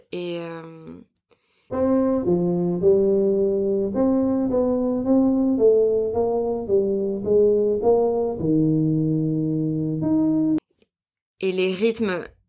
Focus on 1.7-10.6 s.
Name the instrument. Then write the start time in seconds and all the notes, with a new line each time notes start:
tuba
1.71 C4
2.25 F3
2.81 G3
3.94 C4
4.50 B3
5.04 C4
5.58 A3
6.13 A#3
6.67 G3
7.24 G#3
7.82 A#3
8.39 D#3
10.01 D#4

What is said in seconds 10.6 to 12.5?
et les rythmes